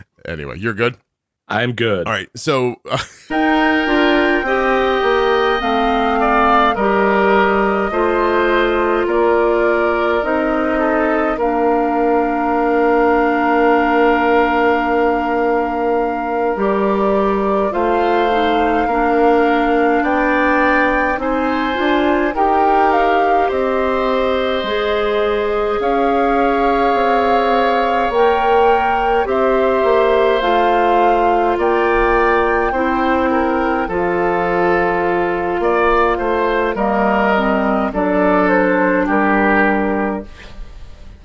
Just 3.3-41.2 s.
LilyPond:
<<
  \new Staff \with { instrumentName = "flute" } { \time 4/4 \tempo 4 = 52 g''2 f''4 dis''4~ | dis''4 d''4 dis''4 f''4~ | f''2.~ f''8 d''8~ | d''8 f''2 g''4 gis''8~ |
gis''8 g''8 f''8 dis''2 f''8~ | f''4. g''4 e''4 f''8~ | f''8 g''2 f''4.~ | f''4 dis''4 d''8 c''8 ais'4 | }
  \new Staff \with { instrumentName = "oboe" } { \time 4/4 ais'4 dis''4. d''8 ais'4 | c''4 ais'4. a'8 ais'4~ | ais'1~ | ais'8 c''4 ais'4 d''4 c''8~ |
c''8 ais'4 c''2 cis''8~ | cis''2~ cis''8 c''4.~ | c''8 d''4 c''8 ais'8 a'4. | d''8 c''8 ais'4 a'4 g'4 | }
  \new Staff \with { instrumentName = "clarinet" } { \time 4/4 dis'8 f'8 g'4 c'4 g'4 | f'2 dis'4 d'4~ | d'2.~ d'8 g'8~ | g'8 f'8 dis'8 d'2 dis'8 |
f'8 g'2 gis'4.~ | gis'4. ais'4 g'4 f'8~ | f'4. e'4 f'4.~ | f'4 ais8 c'8 d'2 | }
  \new Staff \with { instrumentName = "bassoon" } { \time 4/4 dis'8 d'8 c'8 ais8 a4 g4 | a4 ais4 c'4 ais4~ | ais2.~ ais8 g8~ | g8 a4 ais4 b4 c'8 |
d'8 dis'4 c'4 gis4 cis'8~ | cis'8 c'4 ais4 c'8 ais8 a8~ | a8 ais4 c'4 f4. | ais8 a8 g4 fis4 g4 | }
>>